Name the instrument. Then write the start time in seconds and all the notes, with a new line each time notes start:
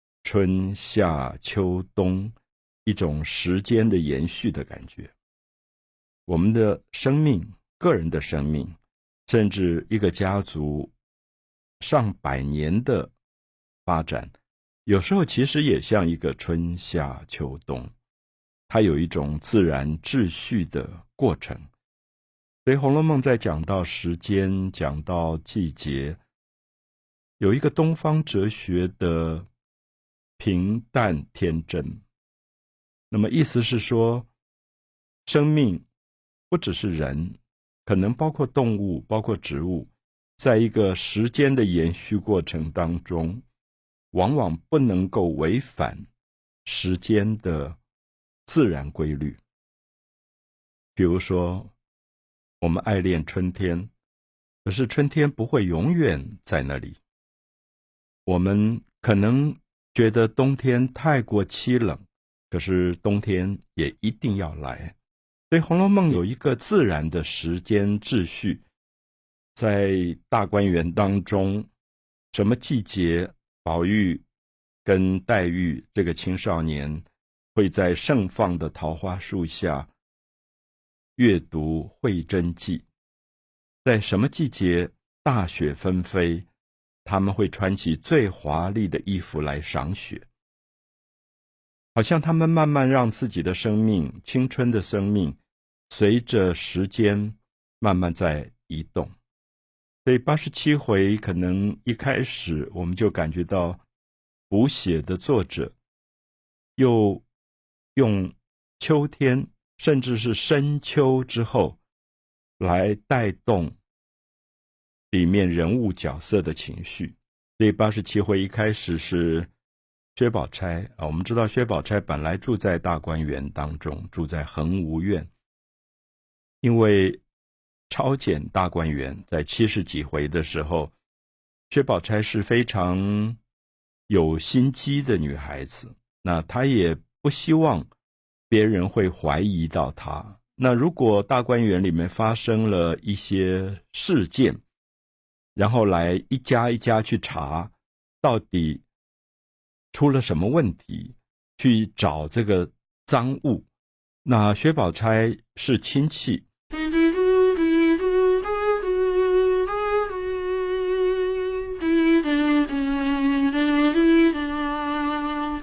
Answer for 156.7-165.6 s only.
viola
156.72 D#4
156.92 E4
157.13 F#4
157.56 E4
157.99 F#4
158.44 G#4
158.82 F#4
159.67 G#4
160.09 F#4
161.81 E4
162.23 D4
162.69 C#4
163.52 D4
163.94 E4
164.33 D4